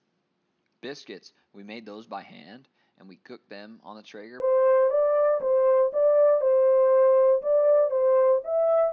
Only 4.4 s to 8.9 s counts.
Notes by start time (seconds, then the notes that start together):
4.40 C5
4.90 D5
5.41 C5
5.93 D5
6.41 C5
7.42 D5
7.90 C5
8.44 E5